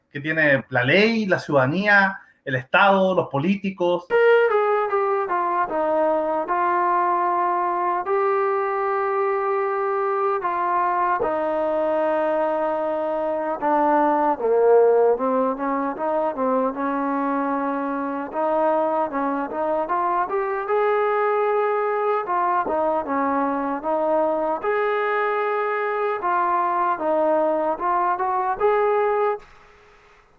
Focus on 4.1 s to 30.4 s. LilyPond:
\new Staff \with { instrumentName = "trombone" } { \time 4/4 \tempo 4 = 76 ais'8 gis'8 g'8 f'8 dis'4 f'4~ | f'4 g'2. | f'4 dis'2. | d'4 ais4 c'8 cis'8 dis'8 c'8 |
cis'2 dis'4 cis'8 dis'8 | f'8 g'8 gis'2 f'8 dis'8 | cis'4 dis'4 gis'2 | f'4 dis'4 f'8 fis'8 gis'4 | }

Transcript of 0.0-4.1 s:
que tiene la ley, la ciudadanía, el Estado, los políticos,